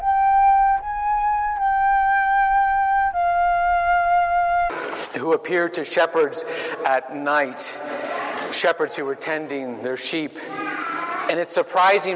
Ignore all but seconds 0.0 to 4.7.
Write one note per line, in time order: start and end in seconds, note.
0.00 0.79 G5
0.80 1.58 G#5
1.58 3.13 G5
3.13 4.70 F5